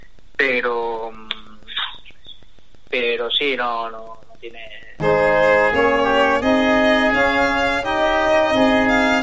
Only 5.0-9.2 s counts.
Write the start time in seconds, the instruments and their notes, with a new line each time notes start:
5.00 tuba G#3, trombone D#4, oboe G#4, violin C5
5.72 tuba A#3, trombone C#4, violin C#5
6.03 oboe G4
6.41 tuba C4, trombone D#4, oboe G#4, violin D#5
7.12 tuba C#4, trombone C#4, violin F5
7.83 trombone D#4, oboe G4, violin D#5
8.54 tuba C4, oboe G#4
8.88 violin F5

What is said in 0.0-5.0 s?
Pero, mm, pero sí, no, no, no tiene,